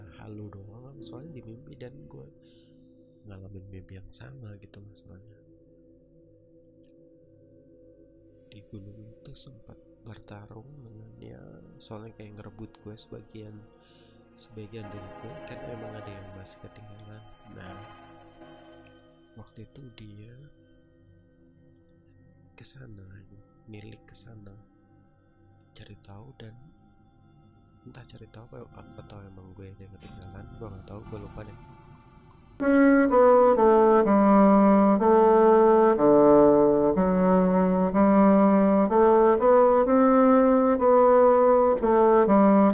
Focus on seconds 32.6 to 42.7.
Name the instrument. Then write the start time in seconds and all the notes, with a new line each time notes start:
bassoon
32.60 C#4
33.09 B3
33.55 A3
34.04 G3
34.99 A3
35.97 D3
36.95 F#3
37.93 G3
38.89 A3
39.39 B3
39.85 C4
40.78 B3
41.81 A3
42.26 G3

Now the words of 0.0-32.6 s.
halu doang. Soalnya di mimpi dan gue ngalamin mimpi yang sama gitu masalahnya. Di gunung itu sempat bertarung dengan ya soalnya kayak ngerebut gue sebagian sebagian dari gue kan memang ada yang masih ketinggalan. Nah waktu itu dia ke sana milik ke sana cari tahu dan entah cari tahu apa, atau emang gue yang ketinggalan gue nggak tahu gue lupa deh.